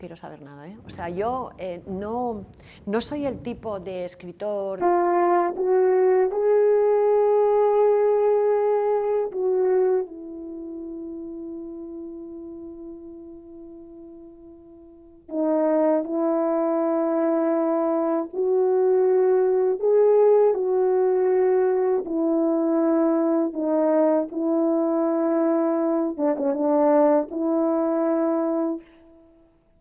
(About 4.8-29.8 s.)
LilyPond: \new Staff \with { instrumentName = "horn" } { \time 4/4 \tempo 4 = 80 f'4 fis'4 gis'2~ | gis'2 fis'4 e'4~ | e'1~ | e'2 dis'4 e'4~ |
e'2 fis'2 | gis'4 fis'2 e'4~ | e'4 dis'4 e'2~ | e'8 d'16 cis'16 d'4 e'2 | }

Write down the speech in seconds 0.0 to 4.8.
quiero saber nada. ¿eh? O sea, yo eh, no, no soy el tipo de escritor